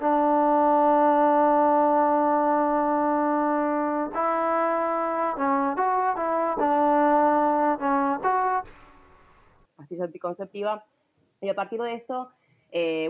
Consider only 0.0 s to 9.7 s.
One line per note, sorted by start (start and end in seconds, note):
0.00 4.11 D4
4.14 5.36 E4
5.36 5.76 C#4
5.76 6.16 F#4
6.16 6.57 E4
6.59 7.79 D4
7.79 8.20 C#4
8.23 8.64 F#4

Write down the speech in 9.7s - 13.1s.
pastilla anticonceptiva y a partir de esto, eh,